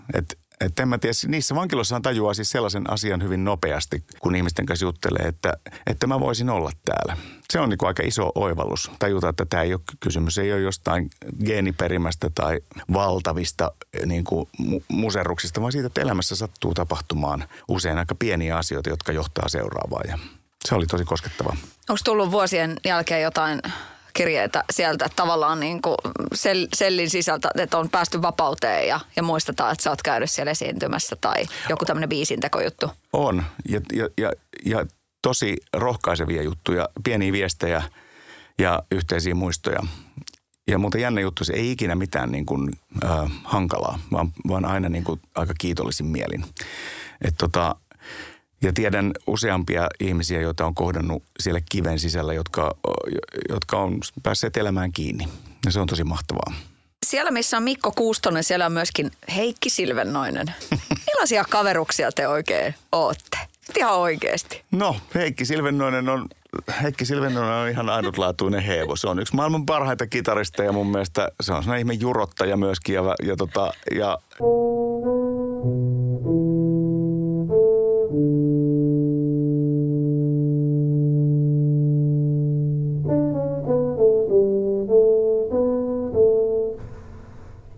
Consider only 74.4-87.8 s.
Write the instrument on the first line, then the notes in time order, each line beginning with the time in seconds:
tuba
74.40 A#3
75.02 B3
75.62 B2
76.24 E3
77.49 A3
78.09 D3
83.07 D4
83.32 C#4
83.66 B3
83.97 A3
84.29 G3
84.88 A3
85.50 B3
86.12 A3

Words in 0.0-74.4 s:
Että että en mä tiedä, niissä vankiloissahan tajuaa siis sellaisen asian hyvin nopeasti, kun ihmisten kanssa juttelee, että, että mä voisin olla täällä. Se on niin kuin aika iso oivallus. Tajuta, että tämä ei ole kysymys, ei ole jostain geeniperimästä tai valtavista eh, niin kuin muserruksista, vaan siitä, että elämässä sattuu tapahtumaan usein aika pieniä asioita, jotka johtaa seuraavaan. Ja se oli tosi koskettava. Onko tullut vuosien jälkeen jotain kirjeitä sieltä tavallaan niin kuin sel, sellin sisältä, että on päästy vapauteen ja, ja muistetaan, että sä oot käynyt siellä esiintymässä tai joku tämmöinen biisintekojuttu. On ja, ja, ja, ja tosi rohkaisevia juttuja, pieniä viestejä ja yhteisiä muistoja. Ja muuten jännä juttu, se ei ikinä mitään niin kuin, äh, hankalaa, vaan, vaan aina niin kuin aika kiitollisin mielin. Et tota, ja tiedän useampia ihmisiä, joita on kohdannut siellä kiven sisällä, jotka, jotka on päässeet elämään kiinni. Ja se on tosi mahtavaa. Siellä, missä on Mikko Kuustonen, siellä on myöskin Heikki Silvennoinen. Millaisia kaveruksia te oikein ootte? Ihan oikeasti. No, Heikki Silvennoinen on, Heikki Silvennoinen on ihan ainutlaatuinen hevo. Se on yksi maailman parhaita kitaristeja mun mielestä. Se on sellainen ihme jurottaja myöskin ja, ja, tota, ja